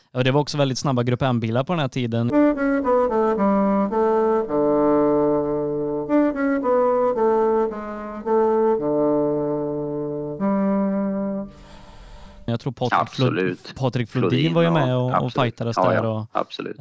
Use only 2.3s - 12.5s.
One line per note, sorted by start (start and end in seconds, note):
2.30 2.55 D4
2.55 2.82 C#4
2.83 3.08 B3
3.08 3.35 A3
3.36 3.89 G3
3.89 4.43 A3
4.47 6.07 D3
6.07 6.33 D4
6.33 6.60 C#4
6.61 7.14 B3
7.14 7.68 A3
7.70 8.24 G#3
8.24 8.78 A3
8.78 10.38 D3
10.38 11.46 G3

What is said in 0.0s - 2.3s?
Och det var också väldigt snabba Grupp M-bilar på den här tiden.